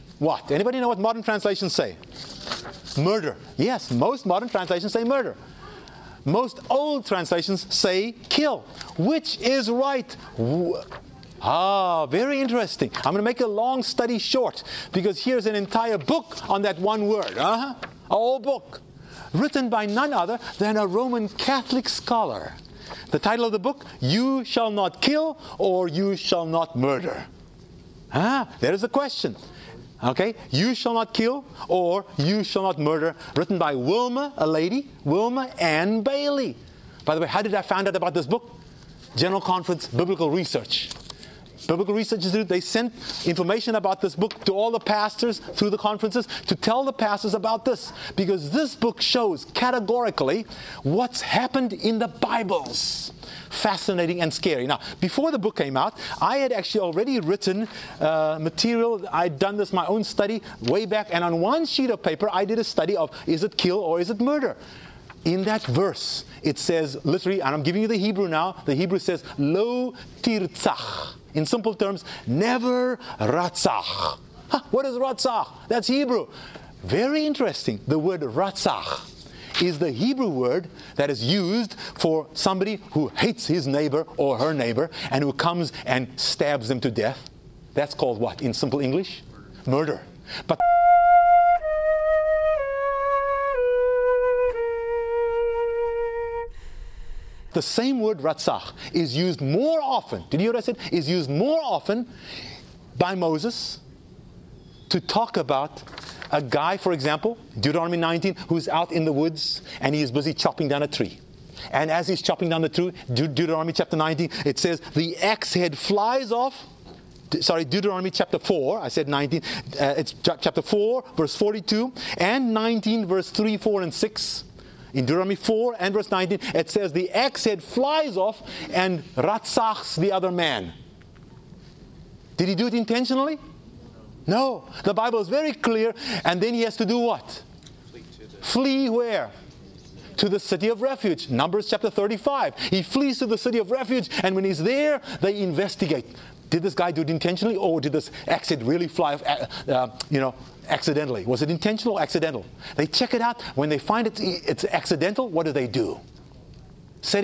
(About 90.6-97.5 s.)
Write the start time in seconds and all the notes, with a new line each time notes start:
90.60 F5
91.60 D#5
92.57 C#5
93.54 B4
94.53 A#4